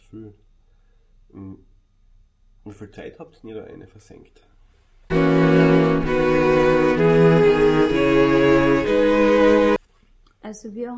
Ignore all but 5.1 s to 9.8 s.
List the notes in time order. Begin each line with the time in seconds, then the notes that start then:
5.10 E3 A#3 C#4 F#4
6.03 D#3 B3 F#4 B4
6.96 E3 G#4
7.45 D#3
7.90 C#3 E4 C#5
8.84 G#3 D#4 B4